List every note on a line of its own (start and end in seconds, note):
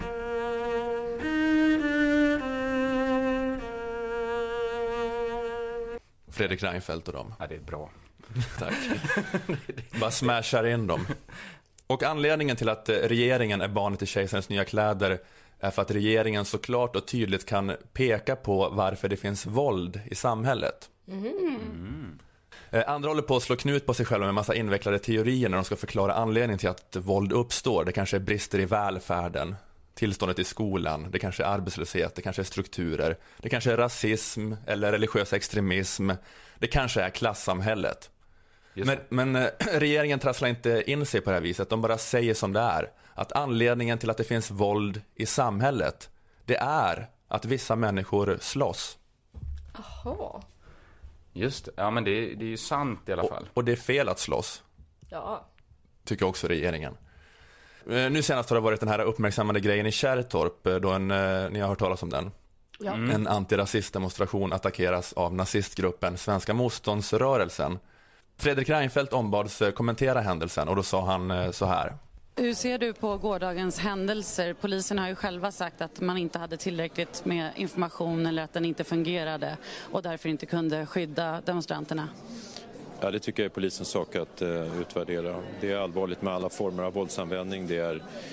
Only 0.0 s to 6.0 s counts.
0.00 1.20 A#3
1.21 1.79 D#4
1.79 2.39 D4
2.39 3.58 C4
3.58 5.98 A#3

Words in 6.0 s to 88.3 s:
Fredrik Reinfeldt och dem. Ja, det är bra. Tack. Bara smashar in dem. Och anledningen till att eh, regeringen är barnet i kejsarens nya kläder är för att regeringen så klart och tydligt kan peka på varför det finns våld i samhället. Eh, Andra håller på att slå knut på sig själva med massa invecklade teorier när de ska förklara anledningen till att våld uppstår. Det kanske är brister i välfärden, tillståndet i skolan, det kanske är arbetslöshet, det kanske är strukturer, det kanske är rasism eller religiös extremism, det kanske är klassamhället. Men, men eh, regeringen trasslar inte in sig på det här viset, de bara säger som det är. Att anledningen till att det finns våld i samhället, det är att vissa människor slåss. Jaha. Just det. Ja, men det, är- det är ju sant i alla Och, fall. och det är fel att slåss, Ja. tycker också regeringen. Eh, Nu senast har det varit den här uppmärksammade grejen i Kärrtorp, eh, då en, ni har hört talas om den. Ja. En antirasistdemonstration attackeras av nazistgruppen Svenska motståndsrörelsen. Fredrik Reinfeldt ombads eh, kommentera händelsen och då sa han eh, så här. Hur ser du på gårdagens händelser? Polisen har ju själva sagt att man inte hade tillräckligt med information eller att den inte fungerade och därför inte kunde skydda demonstranterna. Ja, det tycker jag är polisens sak att eh, utvärdera. Det är allvarligt med alla former av våldsanvändning. Det är